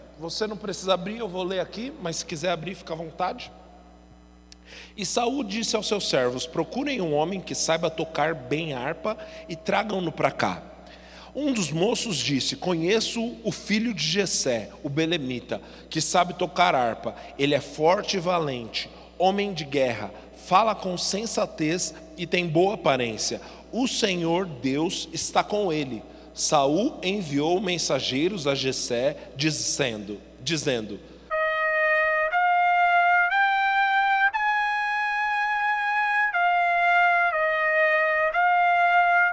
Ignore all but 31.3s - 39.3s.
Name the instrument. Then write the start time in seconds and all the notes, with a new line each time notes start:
trumpet
31.30 D#5
32.31 F5
33.30 G5
34.33 G#5
36.33 F5
37.31 D#5
38.33 F5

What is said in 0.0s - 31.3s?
Você não precisa abrir, eu vou ler aqui, mas se quiser abrir, fica à vontade. E Saul disse aos seus servos: Procurem um homem que saiba tocar bem harpa e tragam-no para cá. Um dos moços disse: Conheço o filho de Jessé, o belemita, que sabe tocar harpa. Ele é forte e valente, homem de guerra, fala com sensatez e tem boa aparência. O Senhor Deus está com ele. Saul enviou mensageiros a Jessé dizendo: dizendo: